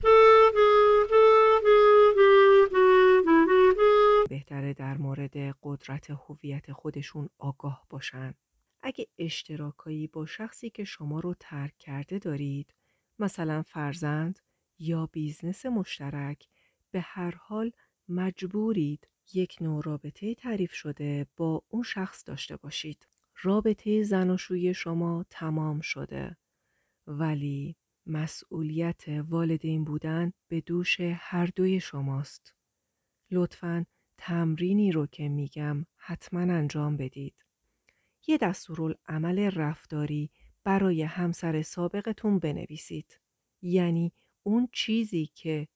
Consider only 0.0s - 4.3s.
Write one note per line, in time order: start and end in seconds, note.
0.03 0.52 A4
0.52 1.06 G#4
1.09 1.62 A4
1.62 2.14 G#4
2.14 2.68 G4
2.71 3.23 F#4
3.23 3.46 E4
3.46 3.73 F#4
3.75 4.26 G#4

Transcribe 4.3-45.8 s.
بهتره در مورد قدرت هویت خودشون آگاه باشن. اگه اشتراکایی با شخصی که شما رو ترک کرده دارید مثلا فرزند یا business مشترک به هر حال مجبورید یک نوع رابطه تعریف شده با اون شخص داشته باشید. رابطه زناشویی شما تمام شده ولی مسئولیت والدین بودن به دوش هر دوی شماست. لطفا تمرینی رو که میگم حتما انجام بدید. یه دستورالعمل رفتاری برای همسر سابقتون بنویسید. یعنی اون چیزی که